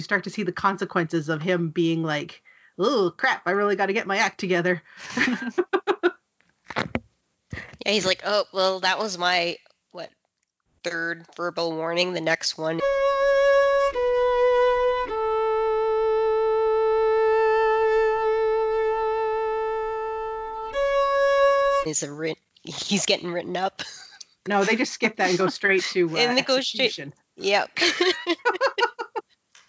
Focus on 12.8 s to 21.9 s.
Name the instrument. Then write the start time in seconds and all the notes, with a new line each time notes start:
violin
12.80 C#5
13.94 B4
15.08 A4
20.72 C#5